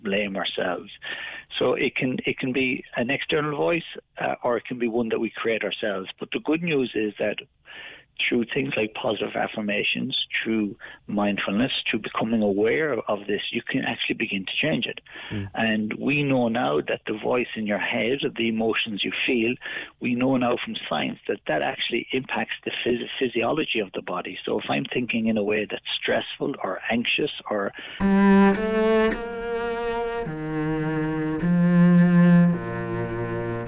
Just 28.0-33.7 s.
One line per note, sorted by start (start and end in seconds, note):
28.00 28.55 G3
28.55 29.12 A3
29.13 30.26 A#3
30.26 31.39 D#3
31.42 32.53 F3
32.53 33.66 A#2